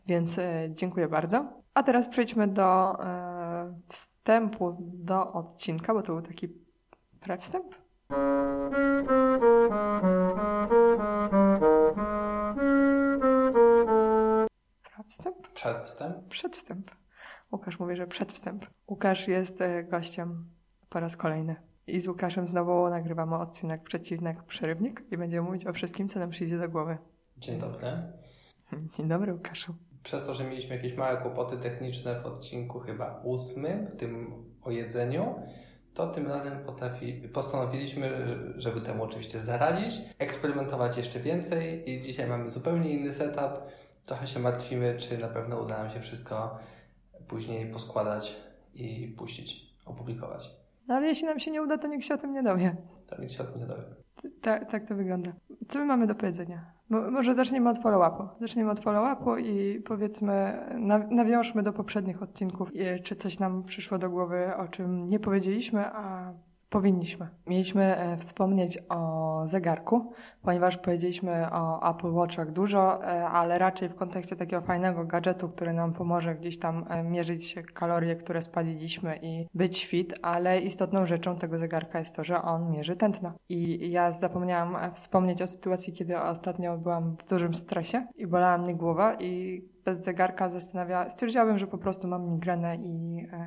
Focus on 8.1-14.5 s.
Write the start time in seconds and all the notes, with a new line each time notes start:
8.10 C#3
8.70 C#4
9.07 C4
9.40 A#3
9.69 G#3
10.01 F#3
10.35 G#3
10.68 A#3
10.96 G#3
11.31 G3
11.59 D#3
11.96 G#3
12.54 C#4
13.20 C4
13.53 A#3
13.84 A3